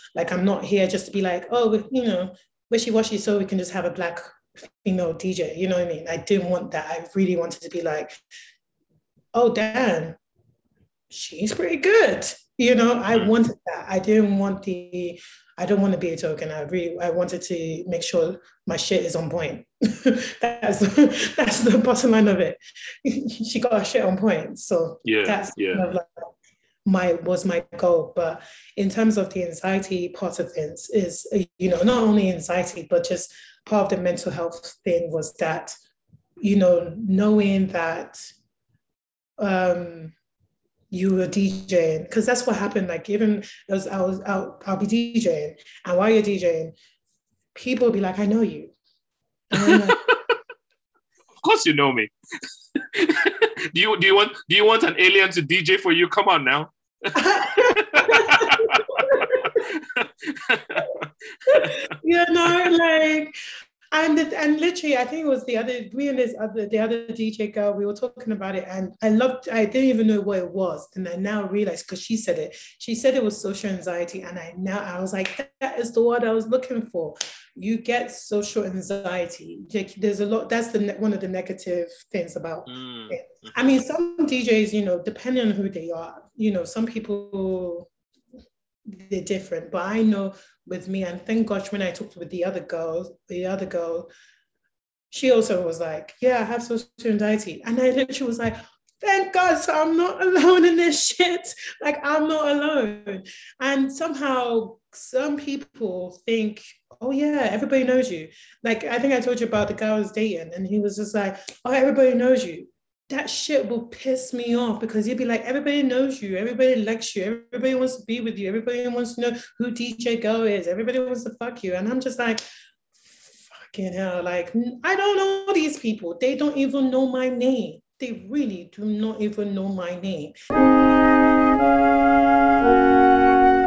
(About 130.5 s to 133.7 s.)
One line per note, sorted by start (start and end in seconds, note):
130.50 131.56 C4
130.50 131.55 D#4
130.50 132.62 G#4
130.50 131.56 D#5
131.56 132.61 C#4
131.56 133.66 C#4
131.56 132.62 F5
132.61 133.66 A#3
132.61 133.66 F#4
132.61 133.66 F#5